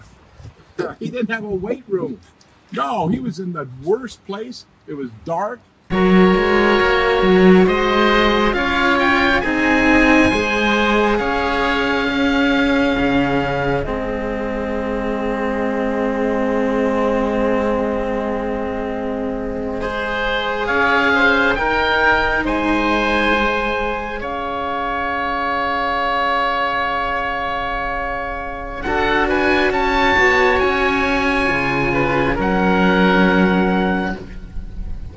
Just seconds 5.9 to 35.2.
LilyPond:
<<
  \new Staff \with { instrumentName = "oboe" } { \time 4/4 \tempo 4 = 68 cis''2 dis''4 f''8 g''8 | gis''2 f''2~ | f''4 dis''2.~ | dis''1~ |
dis''8. f''4 g''4 gis''4~ gis''16~ | gis''8. f''2.~ f''16~ | f''2 fis''8 gis''8 a''4 | gis''2 fis''2 | }
  \new Staff \with { instrumentName = "oboe" } { \time 4/4 ais'2 c''4 cis''4 | gis'4 c''4 cis''4 gis'4~ | gis'1~ | gis'2.~ gis'8. c''16~ |
c''8. cis''8 c''8 ais'4 c''4~ c''16~ | c''8. cis''2.~ cis''16~ | cis''2 a'8 b'8 cis''4~ | cis''4. b'8 ais'2 | }
  \new Staff \with { instrumentName = "cello" } { \time 4/4 fis'2. f'4 | dis'4 gis'2 cis'4~ | cis'4 c'2.~ | c'2.~ c'8. gis'16~ |
gis'4.~ gis'16 dis'2 gis'16~ | gis'1~ | gis'2 fis'2~ | fis'4 f'4 cis'2 | }
  \new Staff \with { instrumentName = "cello" } { \time 4/4 fis8 gis8 ais8 fis8 gis4 cis'4 | c'4 gis4 cis'2 | cis4 gis2.~ | gis1~ |
gis8. cis'4 dis'4 gis4~ gis16~ | gis8. cis'2.~ cis'16~ | cis'2 d'4 cis'8 b8 | cis'4 cis4 fis2 | }
>>